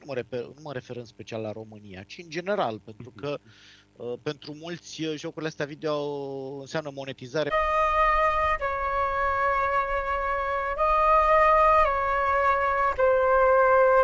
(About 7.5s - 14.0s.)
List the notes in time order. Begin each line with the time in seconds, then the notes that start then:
7.50 D#5
8.59 C#5
10.77 D#5
11.84 C#5
12.97 C5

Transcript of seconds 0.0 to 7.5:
nu mă, refer, nu mă refer în special la România, ci în general, pentru că Uh, pentru mulți uh, jocurile astea video înseamnă monetizare,